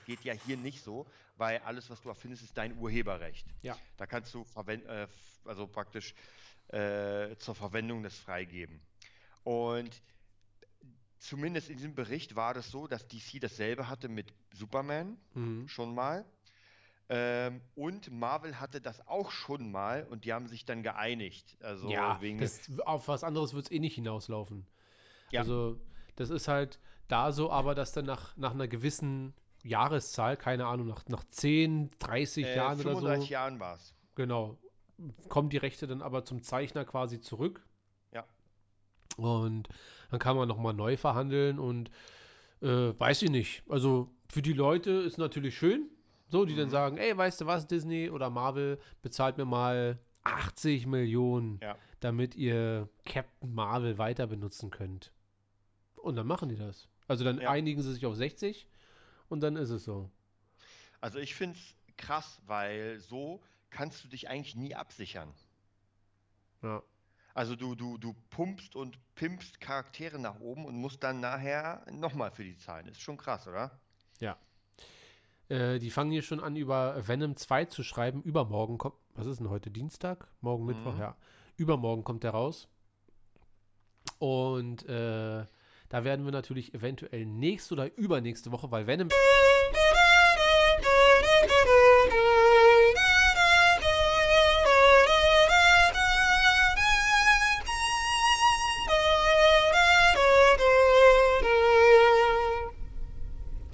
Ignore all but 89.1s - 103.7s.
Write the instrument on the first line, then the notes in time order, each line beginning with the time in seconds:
violin
89.10 C#5
89.74 D#5
89.93 F5
90.36 D#5
90.83 C#5
91.23 D#5
91.48 C#5
91.65 B4
92.10 A#4
92.95 F#5
93.35 F5
93.81 D#5
94.65 C#5
95.06 D#5
95.48 F5
95.94 F#5
96.75 G#5
97.66 A#5
98.87 D#5
99.73 F5
100.15 C#5
100.58 C5
101.42 A#4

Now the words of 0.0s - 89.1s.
geht ja hier nicht so, weil alles, was du erfindest, ist dein Urheberrecht. Ja. Da kannst du verwenden, äh, also praktisch äh, zur Verwendung das freigeben. Und zumindest in diesem Bericht war das so, dass DC dasselbe hatte mit Superman Mhm. schon mal. Ähm, und Marvel hatte das auch schon mal und die haben sich dann geeinigt. Also ja, das, auf was anderes wird es eh nicht hinauslaufen. Ja. Also, das ist halt da so, aber dass dann nach, nach einer gewissen Jahreszahl, keine Ahnung, nach, nach 10, 30 äh, Jahren oder 35 so, Jahren war es. genau, kommen die Rechte dann aber zum Zeichner quasi zurück. Und dann kann man nochmal neu verhandeln und äh, weiß ich nicht. Also für die Leute ist natürlich schön, so, die dann Mhm. sagen, ey, weißt du was, Disney oder Marvel, bezahlt mir mal 80 Millionen, Ja. damit ihr Captain Marvel weiter benutzen könnt. Und dann machen die das. Also dann Ja. einigen sie sich auf 60 und dann ist es so. Also ich finde es krass, weil so kannst du dich eigentlich nie absichern. Ja. Also du, du, du pumpst und pimpst Charaktere nach oben und musst dann nachher nochmal für die zahlen. Ist schon krass, oder? Ja. Äh, die fangen hier schon an, über Venom 2 zu schreiben. Übermorgen kommt. Was ist denn heute? Dienstag? Morgen Mittwoch, Mhm. ja. Übermorgen kommt der raus. Und äh, da werden wir natürlich eventuell nächste oder übernächste Woche, weil Venom